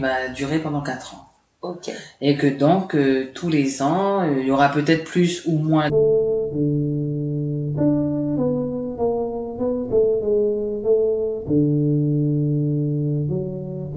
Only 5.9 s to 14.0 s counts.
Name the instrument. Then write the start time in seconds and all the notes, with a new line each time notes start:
tuba
5.90 A3
6.52 D3
7.77 D4
8.37 B3
8.98 A#3
9.58 B3
9.90 A3
10.21 G#3
10.83 A3
11.47 D3
13.29 F#3